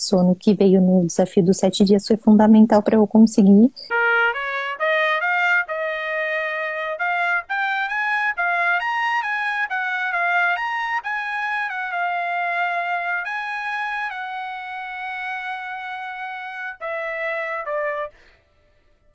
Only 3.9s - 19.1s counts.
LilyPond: \new Staff \with { instrumentName = "trumpet" } { \time 4/4 \tempo 4 = 135 ais'4 cis''4 dis''4 f''4 | dis''2. f''4 | g''4 gis''4 f''4 ais''4 | gis''4 fis''4 f''4 ais''4 |
gis''4. fis''8 f''2~ | f''4 gis''2 fis''4~ | fis''1~ | fis''4 e''2 d''4 | }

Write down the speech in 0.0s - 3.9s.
sono que veio no desafio dos sete dias foi fundamental para eu conseguir